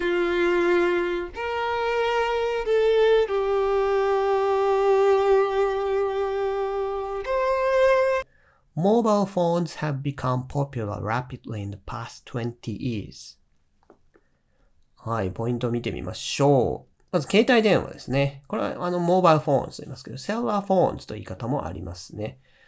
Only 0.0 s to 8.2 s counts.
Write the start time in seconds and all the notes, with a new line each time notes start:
0.00 F4
1.35 A#4
2.65 A4
3.28 G4
7.25 C5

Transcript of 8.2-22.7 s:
Mobile phones have become popular rapidly in the past 20 years. はい、ポイントを見てみましょう。まず、携帯電話ですね。これは、あの、 mobile phones と言いますけど、 cellular phones という言い方もありますね。